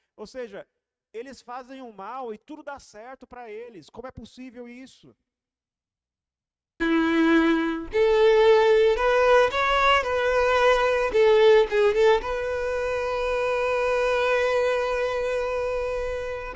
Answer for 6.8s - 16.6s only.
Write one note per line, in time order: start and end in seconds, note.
6.80 7.87 E4
7.93 8.96 A4
8.96 9.50 B4
9.51 10.03 C#5
10.03 11.11 B4
11.12 11.66 A4
11.70 11.94 G#4
11.94 12.21 A4
12.21 16.54 B4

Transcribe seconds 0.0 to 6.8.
Ou seja, eles fazem o mal e tudo dá certo para eles. Como é possível isso?